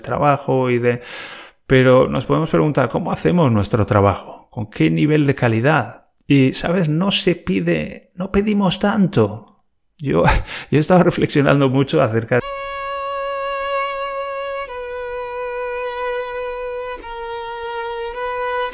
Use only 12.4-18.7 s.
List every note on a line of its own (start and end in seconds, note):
12.40 14.68 C#5
14.68 16.98 B4
17.02 18.14 A#4
18.14 18.71 B4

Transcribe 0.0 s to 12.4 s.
trabajo y de... Pero nos podemos preguntar, ¿cómo hacemos nuestro trabajo? ¿Con qué nivel de calidad? Y, ¿sabes? No se pide, no pedimos tanto. Yo, yo he estado reflexionando mucho acerca